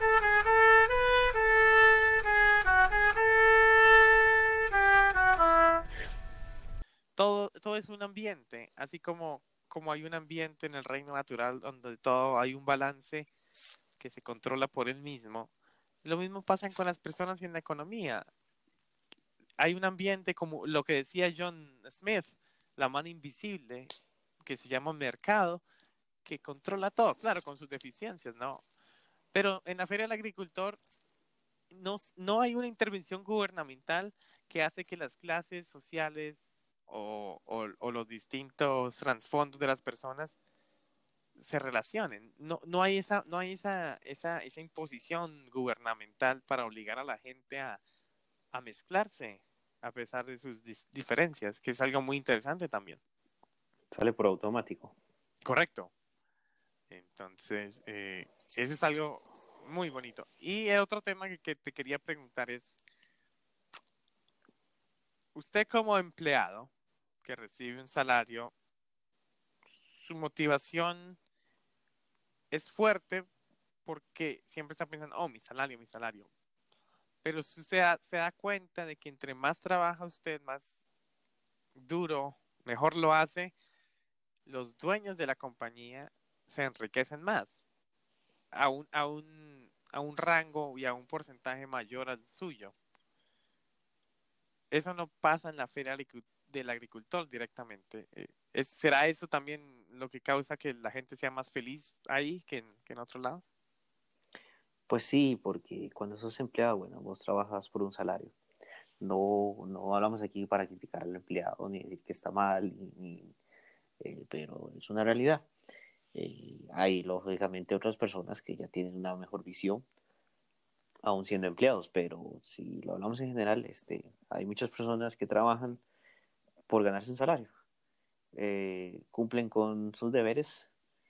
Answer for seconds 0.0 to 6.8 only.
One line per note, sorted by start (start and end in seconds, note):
0.00 0.21 A4
0.21 0.43 G#4
0.44 0.88 A4
0.88 1.33 B4
1.34 2.23 A4
2.24 2.65 G#4
2.65 2.87 F#4
2.90 3.13 G#4
3.15 4.71 A4
4.71 5.14 G4
5.14 5.36 F#4
5.37 5.82 E4